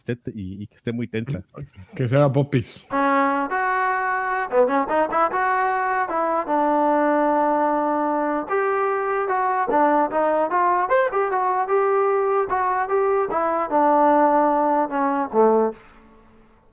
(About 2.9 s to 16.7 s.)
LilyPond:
\new Staff \with { instrumentName = "trombone" } { \time 4/4 \tempo 4 = 150 cis'4. fis'2~ fis'8 | b8 cis'8 dis'8 e'8 fis'2 | e'4 d'2.~ | d'2 g'2 |
fis'4 d'4 dis'4 f'4 | c''8 g'8 fis'4 g'2 | fis'4 g'4 e'4 d'4~ | d'2 cis'4 a4 | }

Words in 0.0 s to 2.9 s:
esté, y, que esté muy tensa. Que se haga popis.